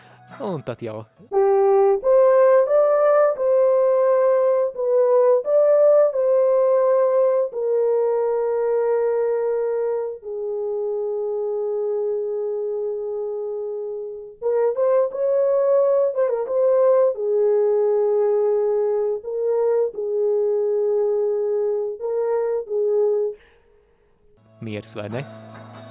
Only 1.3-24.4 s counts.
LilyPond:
\new Staff \with { instrumentName = "horn" } { \time 4/4 \tempo 4 = 87 g'4 c''4 d''4 c''4~ | c''4 b'4 d''4 c''4~ | c''4 ais'2.~ | ais'4 gis'2.~ |
gis'2. ais'8 c''8 | cis''4. c''16 ais'16 c''4 gis'4~ | gis'2 ais'4 gis'4~ | gis'2 ais'4 gis'4 | }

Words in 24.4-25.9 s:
miers, vai ne?